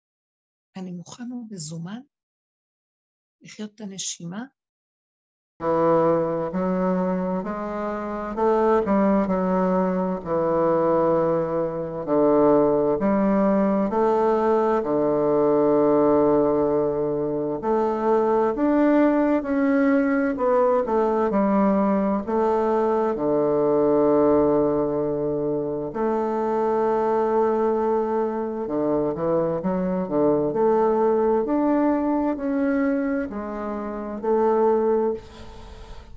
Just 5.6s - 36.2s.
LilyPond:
\new Staff \with { instrumentName = "bassoon" } { \time 4/4 \tempo 4 = 65 e4 fis4 gis4 a8 g8 | fis4 e2 d4 | g4 a4 d2~ | d4 a4 d'4 cis'4 |
b8 a8 g4 a4 d4~ | d2 a2~ | a4 d8 e8 fis8 d8 a4 | d'4 cis'4 gis4 a4 | }